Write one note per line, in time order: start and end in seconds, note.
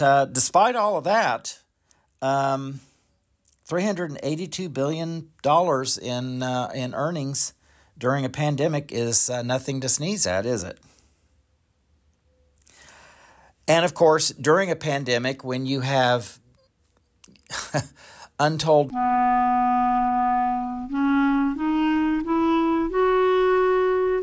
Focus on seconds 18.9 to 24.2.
18.90 20.89 B3
20.89 21.55 C#4
21.55 22.22 D#4
22.24 22.90 E4
22.90 24.22 F#4